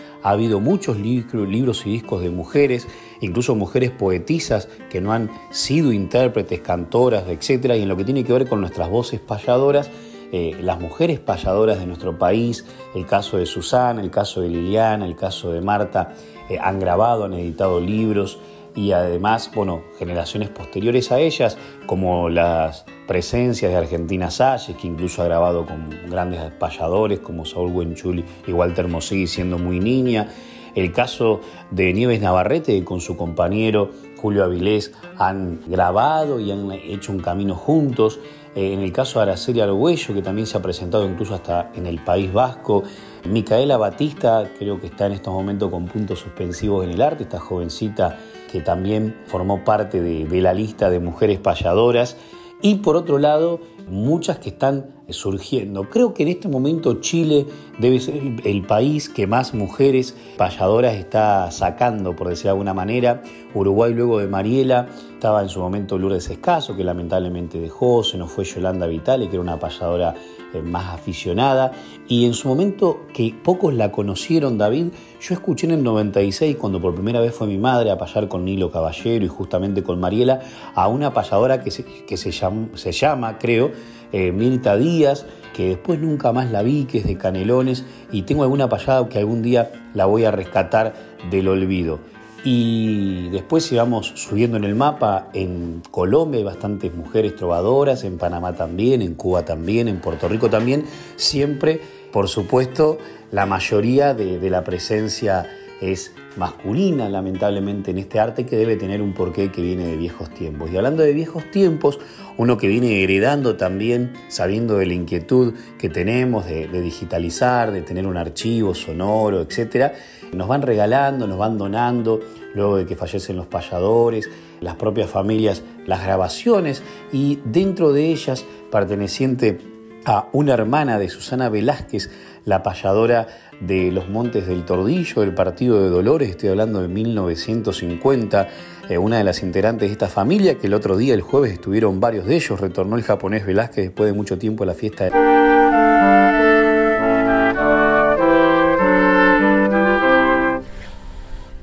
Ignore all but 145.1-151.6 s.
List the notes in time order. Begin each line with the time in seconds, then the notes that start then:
145.10 A#3 D4 G4 G5
145.71 A3 A4 F5
145.99 G3
146.31 A3 E5
146.95 A2 C#4
147.26 G4
147.53 D3 A3 F#4 D5
148.16 E3 E4 G4 C5
148.77 F#3 D4 A4
149.38 G3 B4
149.70 E4 G4
149.83 F4
149.97 C3 E4 C5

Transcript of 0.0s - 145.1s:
ha habido muchos libros y discos de mujeres, incluso mujeres poetisas que no han sido intérpretes, cantoras, etc. Y en lo que tiene que ver con nuestras voces payadoras, eh, las mujeres payadoras de nuestro país, el caso de Susana, el caso de Liliana, el caso de Marta, eh, han grabado, han editado libros y además, bueno, generaciones posteriores a ellas, como las presencias de Argentina Salles, que incluso ha grabado con grandes payadores como Saúl Buenchul y Walter Mosegui siendo muy niña. El caso de Nieves Navarrete, con su compañero Julio Avilés han grabado y han hecho un camino juntos. Eh, en el caso de Araceli Arguello, que también se ha presentado incluso hasta en el País Vasco. Micaela Batista creo que está en estos momentos con puntos suspensivos en el arte, esta jovencita que también formó parte de, la lista de mujeres payadoras. Y por otro lado, muchas que están surgiendo. Creo que en este momento Chile debe ser el, país que más mujeres payadoras está sacando, por decir de alguna manera. Uruguay luego de Mariela, estaba en su momento Lourdes Escaso, que lamentablemente dejó, se nos fue Yolanda Vitale, que era una payadora más aficionada y en su momento que pocos la conocieron, David, yo escuché en el 96 cuando por primera vez fue mi madre a payar con Nilo Caballero y justamente con Mariela a una payadora que se, que se, llama, se llama, creo, eh, Mirta Díaz, que después nunca más la vi, que es de Canelones y tengo alguna payada que algún día la voy a rescatar del olvido. Y después si vamos subiendo en el mapa, en Colombia hay bastantes mujeres trovadoras, en Panamá también, en Cuba también, en Puerto Rico también, siempre, por supuesto, la mayoría de, la presencia es masculina, lamentablemente, en este arte que debe tener un porqué que viene de viejos tiempos. Y hablando de viejos tiempos, uno que viene heredando también, sabiendo de la inquietud que tenemos de, digitalizar, de tener un archivo sonoro, etcétera, nos van regalando, nos van donando, luego de que fallecen los payadores, las propias familias, las grabaciones y dentro de ellas, perteneciente a una hermana de Susana Velázquez, la payadora de los Montes del Tordillo, del Partido de Dolores, estoy hablando de 1950, eh, una de las integrantes de esta familia, que el otro día, el jueves, estuvieron varios de ellos, retornó el japonés Velázquez después de mucho tiempo a la fiesta de